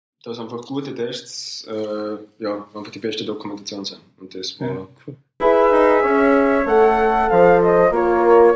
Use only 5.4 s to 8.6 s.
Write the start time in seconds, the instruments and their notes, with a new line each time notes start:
5.40 bassoon E4, horn G#4 B4, flute E5
5.71 bassoon D#4
6.02 bassoon C#4, horn C#5
6.65 bassoon A3, horn A4, flute F#5
7.29 bassoon F3, horn C5, flute F5
7.62 flute D#5
7.90 bassoon A#3, horn F4 A#4, flute C#5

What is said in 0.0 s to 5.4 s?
dass einfach gute Tests äh, ja, einfach die beste Dokumentation sind. Und das war Ja, cool.